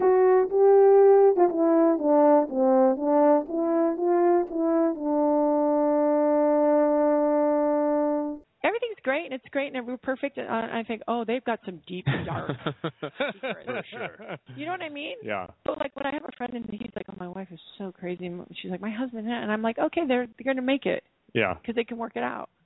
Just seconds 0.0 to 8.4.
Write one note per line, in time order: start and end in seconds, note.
0.00 0.49 F#4
0.49 1.36 G4
1.36 1.48 F4
1.49 1.98 E4
1.98 2.48 D4
2.49 2.96 C4
2.96 3.46 D4
3.48 3.96 E4
3.96 4.46 F4
4.50 4.95 E4
4.95 8.42 D4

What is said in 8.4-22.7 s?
everything's great and it's great and we're perfect. And I think, oh, they've got some deep dark. For sure. you know what I mean? Yeah. But like when I have a friend and he's like, oh, my wife is so crazy, and she's like, my husband, and I'm like, okay, they're they're going to make it Yeah. because they can work it out,